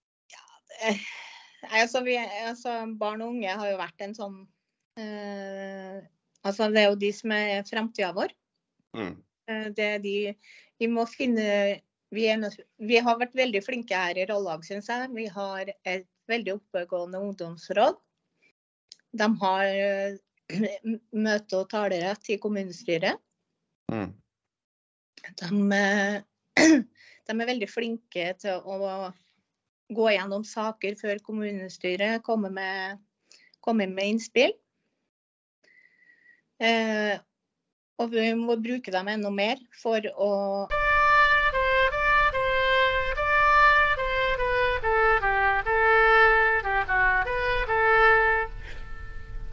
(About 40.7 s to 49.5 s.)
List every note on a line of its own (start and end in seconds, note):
40.70 41.52 D5
41.52 41.91 C5
41.91 42.32 D5
42.32 43.15 C5
43.16 43.97 D5
43.97 44.38 C5
44.38 44.79 B4
44.82 45.21 A4
45.21 45.62 G4
45.65 46.63 A4
46.63 46.83 G4
46.88 47.25 F#4
47.25 47.66 B4
47.67 48.49 A4